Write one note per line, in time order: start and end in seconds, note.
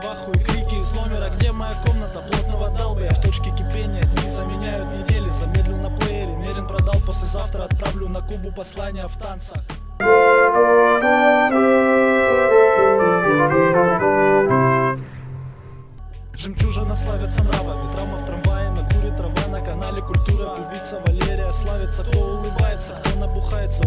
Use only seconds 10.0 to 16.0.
10.00 10.53 A3
10.00 11.01 F4
10.00 10.50 C5
10.00 10.50 F5
10.50 11.01 A#3
10.50 10.99 A#4
10.50 11.01 D5
11.00 11.48 B3
11.00 11.52 D4
11.00 11.49 D5
11.00 11.51 G5
11.48 12.22 C4
11.48 12.50 G4
11.48 13.25 C5
11.48 12.98 E5
12.28 12.46 B3
12.46 12.71 A3
12.46 13.22 A4
12.76 13.01 G3
12.98 13.24 F3
12.98 13.48 D5
13.22 13.49 D3
13.22 13.34 G4
13.22 13.51 B4
13.38 13.50 F4
13.49 13.73 E3
13.49 13.74 G4
13.49 13.73 C5
13.49 13.98 C5
13.73 13.98 F3
13.73 13.87 F4
13.73 13.98 A4
13.88 14.00 E4
13.98 14.48 G3
13.98 14.45 D4
13.98 14.97 G4
13.98 14.48 B4
14.45 14.98 C3
14.45 14.94 E4
14.45 14.99 C5